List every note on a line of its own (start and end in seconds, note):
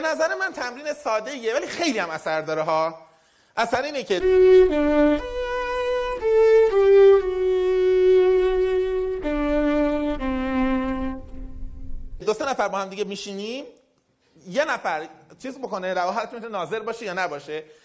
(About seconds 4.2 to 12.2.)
4.20 4.70 F#4
4.70 5.19 D4
5.19 6.19 B4
6.20 6.70 A4
6.70 7.20 G4
7.20 9.20 F#4
9.23 10.19 D4
10.19 11.19 C4